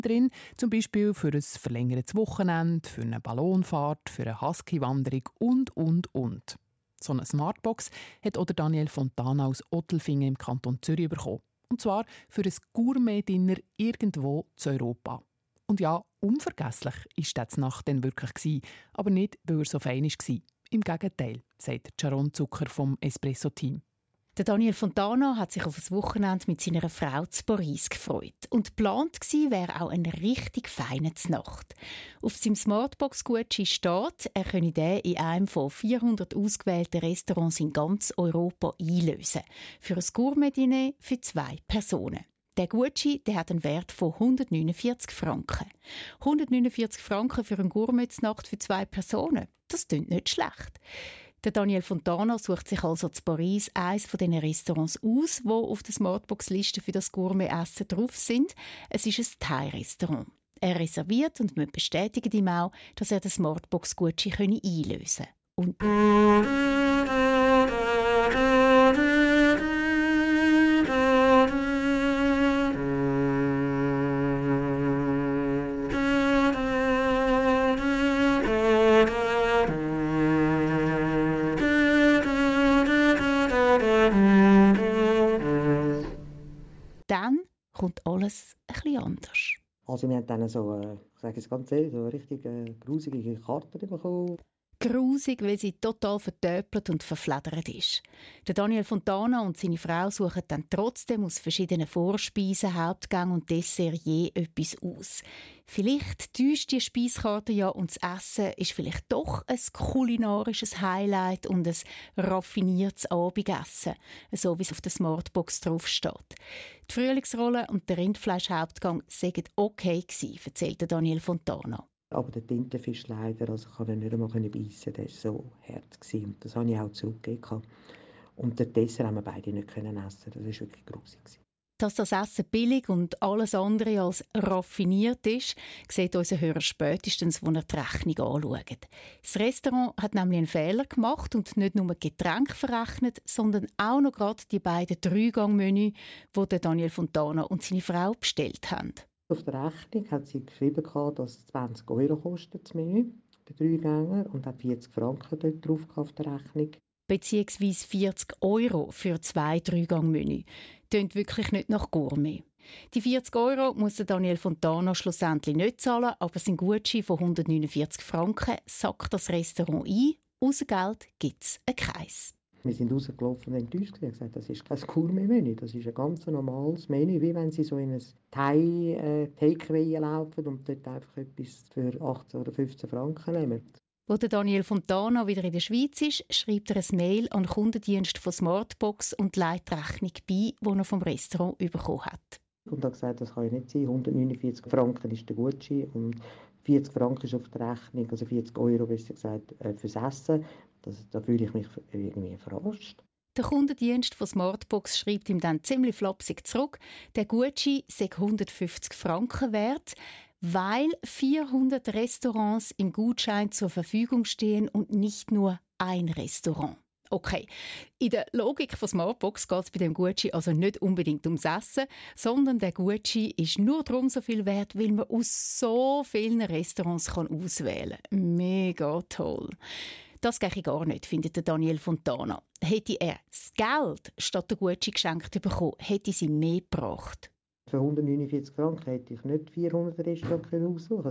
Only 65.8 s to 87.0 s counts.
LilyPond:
\new Staff \with { instrumentName = "cello" } { \time 4/4 \tempo 4 = 95 gis4 cis'4 c'4 ais4 | c'4 d'4 dis'2 | c'4 cis'2 cis4~ | cis1 |
cis'4 c'2 cis'4 | a4 ais4 dis2~ | dis4 d'4 cis'4 d'8 cis'8 | b8 a8 g4 a4 d4 | }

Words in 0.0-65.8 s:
drin, zum Beispiel für ein verlängertes Wochenende, für eine Ballonfahrt, für eine Husky-Wanderung und, und, und. So eine Smartbox hat oder Daniel Fontana aus Ottelfingen im Kanton Zürich bekommen. Und zwar für ein Gourmet-Dinner irgendwo zu Europa. Und ja, unvergesslich ist das Nacht dann wirklich gewesen, aber nicht, weil er so fein war. Im Gegenteil, sagt Sharon Zucker vom Espresso-Team. Der Daniel Fontana hat sich auf das Wochenende mit seiner Frau zu Paris gefreut. Und geplant gewesen wäre auch eine richtig feine Nacht. Auf seinem Smartbox-Gutschein steht, er könne den in einem von 400 ausgewählten Restaurants in ganz Europa einlösen. Für ein Gourmet-Diner für zwei Personen. Der Gutschein der hat einen Wert von 149 Franken. 149 Franken für eine Gourmet-Nacht für zwei Personen. Das klingt nicht schlecht. Der Daniel Fontana sucht sich also zu Paris eines von den Restaurants aus, wo auf der Smartbox-Liste für das Gourmet-Essen drauf sind. Es ist ein Thai-Restaurant. Er reserviert und wir bestätigen ihm auch, dass er den Smartbox-Gutschein einlösen kann. Und